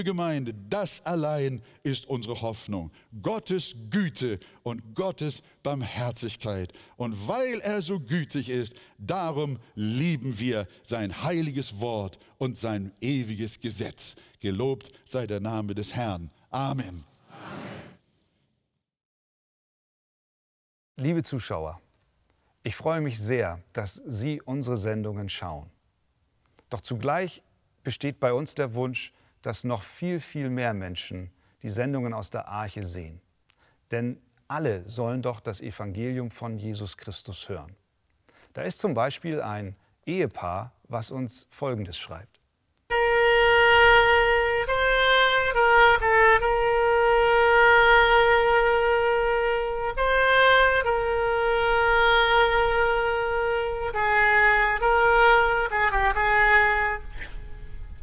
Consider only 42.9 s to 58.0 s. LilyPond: \new Staff \with { instrumentName = "oboe" } { \time 4/4 \tempo 4 = 136 ais'1 | c''2 ais'4 a'4 | ais'1~ | ais'1 |
c''2 ais'2~ | ais'1~ | ais'4 gis'2 ais'4~ | ais'4 gis'8 g'8 gis'2 | }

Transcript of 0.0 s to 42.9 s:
Gemeinde, das allein ist unsere Hoffnung. Gottes Güte und Gottes Barmherzigkeit. Und weil er so gütig ist, darum lieben wir sein heiliges Wort und sein ewiges Gesetz. Gelobt sei der Name des Herrn. Amen. Liebe Zuschauer, ich freue mich sehr, dass Sie unsere Sendungen schauen. Doch zugleich besteht bei uns der Wunsch, dass noch viel, viel mehr Menschen die Sendungen aus der Arche sehen. Denn alle sollen doch das Evangelium von Jesus Christus hören. Da ist zum Beispiel ein Ehepaar, was uns Folgendes schreibt.